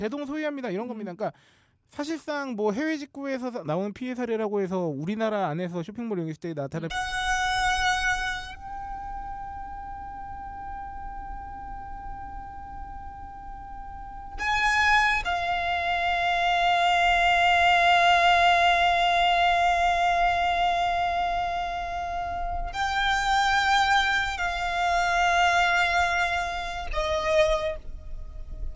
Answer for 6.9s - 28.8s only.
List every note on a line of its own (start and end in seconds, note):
6.90 8.55 F#5
8.55 14.38 G5
14.39 15.22 G#5
15.24 22.72 F5
22.72 24.37 G5
24.37 26.87 F5
26.92 27.76 D#5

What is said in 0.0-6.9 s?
대동소이합니다. 이런 음. 겁니다. 그러니까 사실상 뭐 해외 직구에서 사- 나오는 피해 사례라고 해서 우리나라 안에서 쇼핑몰 이용했을 때 나타나는